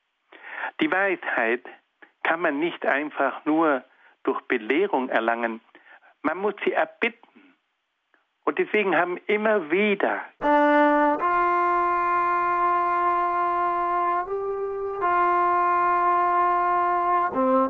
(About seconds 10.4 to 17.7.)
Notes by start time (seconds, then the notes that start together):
10.42 D4
11.19 F4
14.26 G4
15.01 F4
17.34 C4